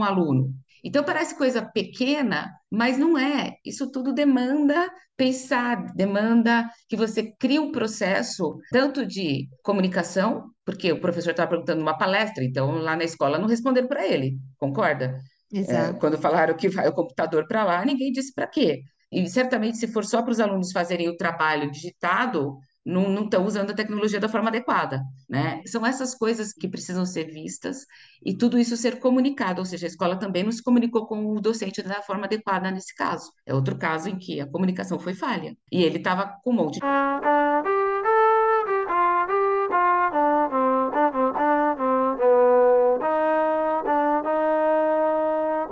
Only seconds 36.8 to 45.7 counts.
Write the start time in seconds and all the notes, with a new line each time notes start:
36.81 C#4
37.23 D4
37.64 G4
38.03 A4
38.66 G4
38.88 F4
39.28 G4
39.71 F4
40.12 D4
40.50 C4
40.94 D4
41.12 C4
41.37 D4
41.77 C4
42.17 B3
43.01 D#4
43.86 D4
44.24 D#4